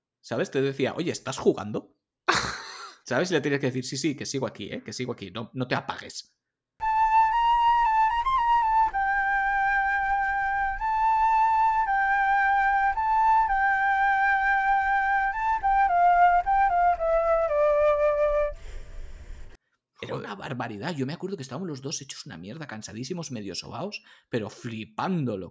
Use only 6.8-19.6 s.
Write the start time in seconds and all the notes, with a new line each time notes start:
6.80 A5
7.31 A#5
7.85 A5
8.09 A#5
8.24 C6
8.37 A#5
8.63 A5
8.92 G5
10.79 A5
11.86 G5
12.94 A5
13.47 G5
15.32 A5
15.62 G5
15.88 F5
16.45 G5
16.69 F5
16.97 E5
17.48 D5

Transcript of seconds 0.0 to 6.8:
¿Sabes? Te decía, oye, ¿estás jugando? ¿Sabes? Y le tienes que decir, sí, sí, que sigo aquí, ¿eh? que sigo aquí, no, no te apagues.